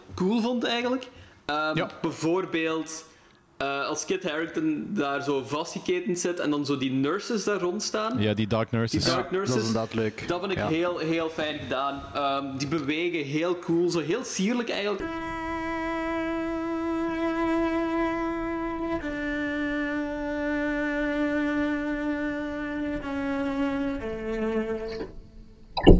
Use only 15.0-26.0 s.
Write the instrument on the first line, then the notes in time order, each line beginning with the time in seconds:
cello
15.00 E4
19.01 D4
23.02 C#4
24.00 A3